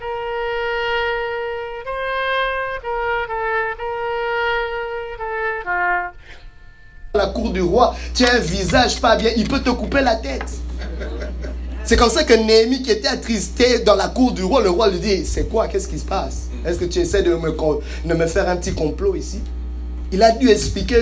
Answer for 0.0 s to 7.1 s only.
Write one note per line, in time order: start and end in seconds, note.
0.00 1.85 A#4
1.85 2.79 C5
2.83 3.28 A#4
3.28 3.75 A4
3.78 5.18 A#4
5.18 5.65 A4
5.65 6.12 F4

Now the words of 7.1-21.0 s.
la cour du roi, tu as un visage pas bien, il peut te couper la tête. C'est comme ça que Néhémie, qui était attristé dans la cour du roi, le roi lui dit C'est quoi? Qu'est-ce qui se passe? Est-ce que tu essaies de me, faire un petit complot ici? Il a dû expliquer